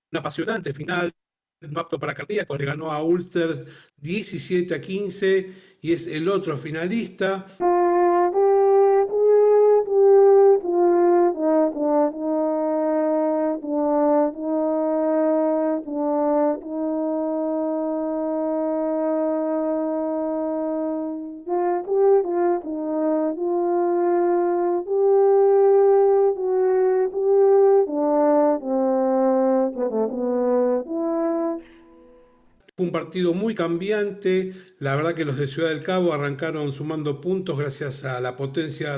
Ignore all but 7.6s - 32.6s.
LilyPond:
\new Staff \with { instrumentName = "horn" } { \time 4/4 \tempo 4 = 80 f'4 g'4 gis'4 g'4 | f'4 dis'8 d'8 dis'2 | d'4 dis'2 d'4 | dis'1~ |
dis'2~ dis'8 f'8 g'8 f'8 | dis'4 f'2 g'4~ | g'4 fis'4 g'4 d'4 | c'4. b16 a16 b4 e'4 | }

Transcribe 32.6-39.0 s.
Fue un partido muy cambiante. La verdad que los de Ciudad del Cabo arrancaron sumando puntos gracias a la potencia